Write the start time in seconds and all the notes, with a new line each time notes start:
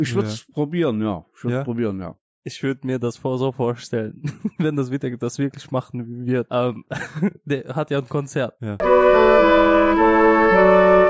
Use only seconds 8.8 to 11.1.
8.80 B3 F#4 B4 D5
9.12 A3
9.36 G#3 E4
9.96 A3 A4 C#5
10.49 F#3 F#4 D5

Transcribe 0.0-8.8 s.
Ich würde es probieren, ja. Ich würde Ja? probieren, ja. Ich würde mir das vor so vorstellen, wenn das wieder das wirklich machen wird. Ähm, der hat ja ein Konzert, Ja.